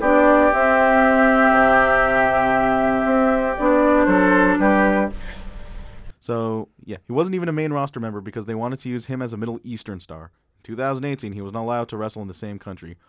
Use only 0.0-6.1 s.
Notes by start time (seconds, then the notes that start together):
0.00 B3 D4 G4 D5
0.52 C4 E5
1.50 C3
3.05 C4
3.56 B3 D4 D5
4.05 F#3 A4 C5
4.58 G3 G4 B4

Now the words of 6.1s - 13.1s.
So yeah, he wasn't even a main roster member because they wanted to use him as a Middle Eastern star. In 2018, he was not allowed to wrestle in the same country.